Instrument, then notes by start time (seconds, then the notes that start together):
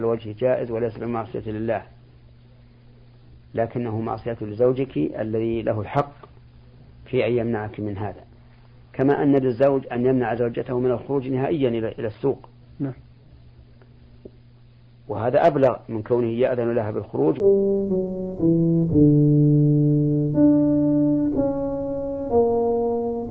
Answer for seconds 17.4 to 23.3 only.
tuba
17.40 G3
17.89 F#3
18.39 E3
18.91 D3
20.33 D4
21.35 C#4
22.30 A#3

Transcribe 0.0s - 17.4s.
الوجه جائز وليس بمعصية لله لكنه معصية لزوجك الذي له الحق في أن يمنعك من هذا كما أن للزوج أن يمنع زوجته من الخروج نهائيا إلى السوق نعم. وهذا أبلغ من كونه يأذن لها بالخروج